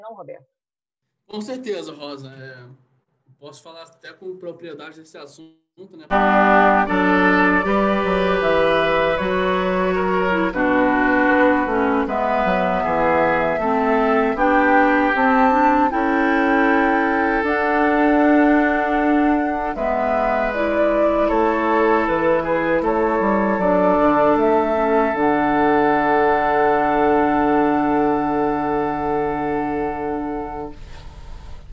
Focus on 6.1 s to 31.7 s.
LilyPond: <<
  \new Staff \with { instrumentName = "flute" } { \time 4/4 \tempo 4 = 78 g'4 d''2 e''4 | cis''4.~ cis''16 b'2 e''16~ | e''2~ e''8. g''4 a''16~ | a''8. g''2 fis''4~ fis''16~ |
fis''4.~ fis''16 e''4 d''4 cis''16~ | cis''8. b'4 cis''4 d''4 e''16~ | e''8. fis''2.~ fis''16~ | fis''1 | }
  \new Staff \with { instrumentName = "oboe" } { \time 4/4 d'4 a'4 b'2~ | b'4 ais'8. fis'2 b'16~ | b'8. gis'4 a'4 g'4~ g'16~ | g'8. a'2.~ a'16~ |
a'4.~ a'16 b'2 a'16~ | a'4~ a'16 gis'8 a'2~ a'16~ | a'1~ | a'1 | }
  \new Staff \with { instrumentName = "clarinet" } { \time 4/4 b4 d'4 g'2 | fis'4. e'16 d'4. cis'8 b16~ | b4.~ b16 c'4 d'4 c'16~ | c'16 d'8 e'2 d'4~ d'16~ |
d'4.~ d'16 b4 e'4~ e'16~ | e'2~ e'8. d'4~ d'16~ | d'16 cis'8 d'2.~ d'16~ | d'1 | }
  \new Staff \with { instrumentName = "bassoon" } { \time 4/4 g4 fis4 g8 fis8 e4 | fis4.~ fis16 b,4 b8 a8 gis16~ | gis16 fis8 e4 a4 b4 c'16~ | c'8. cis'2 d'4~ d'16~ |
d'4.~ d'16 gis2 a16~ | a8. e4 a8 g8 fis8 d8 a16~ | a8. d2.~ d16~ | d1 | }
>>